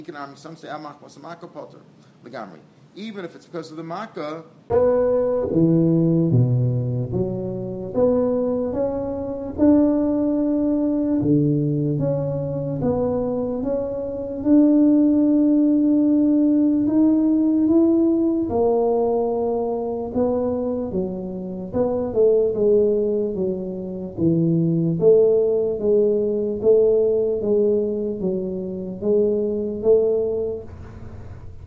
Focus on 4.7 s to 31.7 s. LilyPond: \new Staff \with { instrumentName = "tuba" } { \time 4/4 \tempo 4 = 74 b4 e4 b,4 fis4 | b4 cis'4 d'2 | d4 cis'4 b4 cis'4 | d'2. dis'4 |
e'4 ais2 b4 | fis4 b8 a8 gis4 fis4 | e4 a4 gis4 a4 | gis4 fis4 gis4 a4 | }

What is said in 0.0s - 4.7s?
Economic, some say amach masamaka potter legamri. Even if it's because of the makkah,